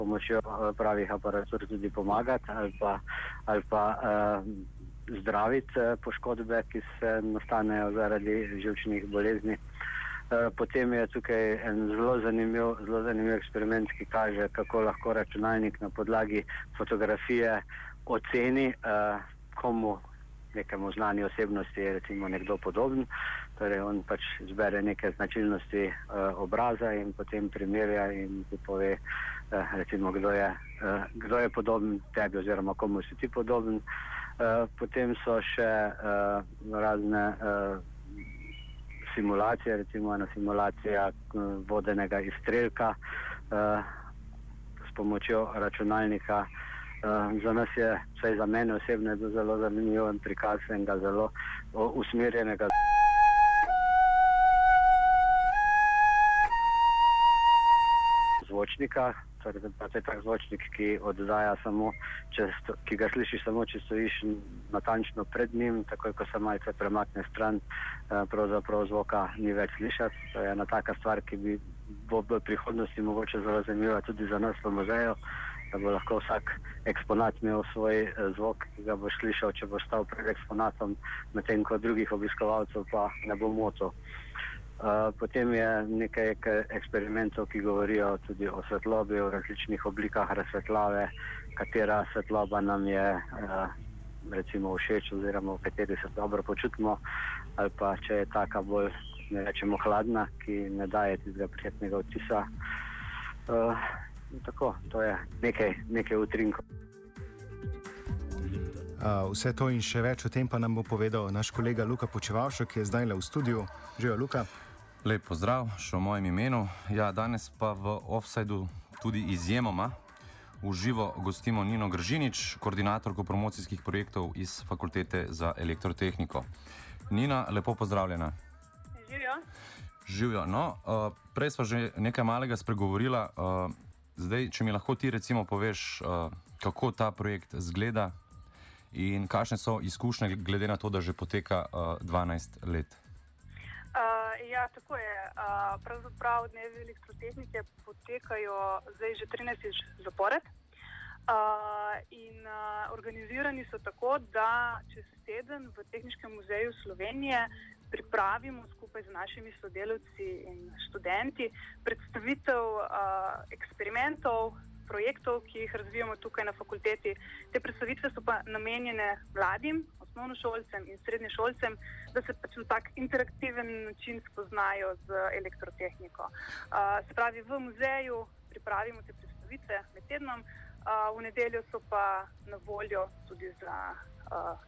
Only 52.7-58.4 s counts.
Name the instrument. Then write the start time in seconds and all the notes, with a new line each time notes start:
flute
52.70 G#5
53.66 F#5
55.51 G#5
56.49 A#5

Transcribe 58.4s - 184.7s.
zvočnika. To je tak zvočnik, ki oddaja samo, če, ki ga slišiš samo, če stojiš natančno pred njim, takoj ko se malce premakne stran, uh, pravzaprav zvoka ni več slišati. To je ena taka stvar, ki bi bo v prihodnosti mogoče zelo zanimiva tudi za nas v muzeju, da bo lahko vsak eksponat imel svoj eh, zvok, ki ga bo slišal, če bo stal pred eksponatom, medtem ko drugih obiskovalcev pa ne bo moto. Uh, potem je nekaj eksperimentov, ki govorijo tudi o svetlobi, o različnih oblikah razsvetljave, katera svetloba nam je uh, recimo všeč oziroma v kateri se dobro počutimo, ali pa če je taka bolj ne rečemo hladna, ki ne daje tistega prijetnega odtisa. Uh, tako, to je nekaj, nekaj utrinkov. Uh, vse to in še več o tem pa nam bo povedal naš kolega Luka Počevalšek, ki je zdaj le v studiu. Živijo, Luka. Lep pozdrav, še v mojem imenu. Ja, danes pa v offsajdu tudi izjemoma uživo gostimo Nino Gržinič, koordinatorko promocijskih projektov iz Fakultete za elektrotehniko. Nina, lepo pozdravljena. Živijo. No, uh, prej smo že nekaj malega spregovorila. Uh, zdaj, če mi lahko ti recimo poveš, uh, kako ta projekt zgleda in kakšne so izkušnje, glede na to, da že poteka uh, 12 let. Uh, ja, tako je. Uh, pravzaprav dnevi elektrotehnike potekajo zdaj že 13 zapored. Uh, in uh, organizirani so tako, da čez teden v Tehničnem muzeju Slovenije pripravimo skupaj z našimi sodelavci in študenti predstavitev uh, eksperimentov, projektov, ki jih razvijamo tukaj na fakulteti. Te predstavitve so pa namenjene mladim, osnovnošolcem in srednješolcem, da se pač na tak interaktiven način spoznajo z elektrotehniko. Uh, se pravi, v muzeju pripravimo te predstavitve med tednom, uh, v nedeljo so pa na voljo tudi za uh,